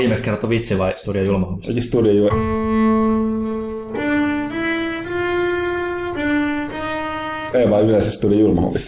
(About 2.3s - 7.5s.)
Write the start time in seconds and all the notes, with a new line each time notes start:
2.30 A3
3.96 D4
4.50 E4
5.04 F4
6.15 D4
6.70 D#4